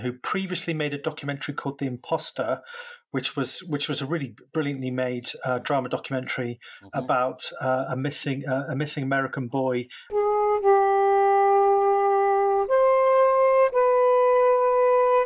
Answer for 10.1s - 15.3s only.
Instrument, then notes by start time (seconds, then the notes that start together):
saxophone
10.10 G#4
10.59 G4
12.67 C5
13.71 B4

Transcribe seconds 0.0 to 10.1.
who previously made a documentary called The Imposter, which was which was a really brilliantly made uh, drama documentary about uh, a missing uh, a missing American boy